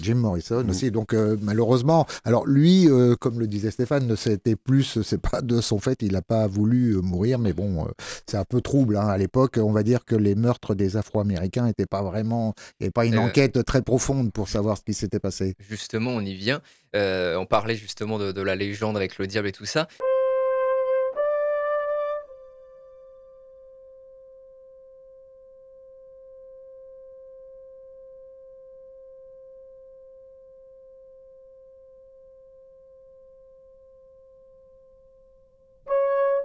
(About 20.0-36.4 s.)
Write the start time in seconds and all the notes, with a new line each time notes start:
20.00 C5
21.15 D5
22.27 C5
35.86 C#5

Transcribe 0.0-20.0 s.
Jim Morrison aussi. Donc euh, malheureusement, alors lui, euh, comme le disait Stéphane, ne c'était plus, c'est pas de son fait, il n'a pas voulu mourir, mais bon, euh, c'est un peu trouble hein. à l'époque. On va dire que les meurtres des Afro-Américains n'étaient pas vraiment, il n'y avait pas une Euh. enquête très profonde pour savoir ce qui s'était passé. Justement, on y vient. Euh, on parlait justement de, de la légende avec le diable et tout ça.